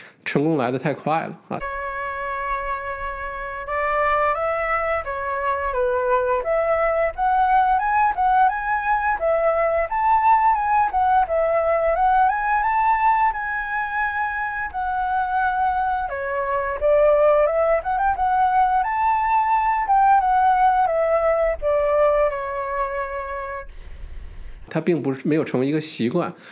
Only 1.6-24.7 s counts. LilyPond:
\new Staff \with { instrumentName = "flute" } { \time 4/4 \tempo 4 = 87 cis''2. d''4 | e''4 cis''4 b'4 e''4 | fis''4 gis''8 fis''8 gis''4 e''4 | a''4 gis''8 fis''8 e''4 fis''8 gis''8 |
a''4 gis''2 fis''4~ | fis''4 cis''4 d''4 e''8 fis''16 g''16 | fis''4 a''4. g''8 fis''4 | e''4 d''4 cis''2 | }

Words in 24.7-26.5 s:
它并不是没有成为一个习惯，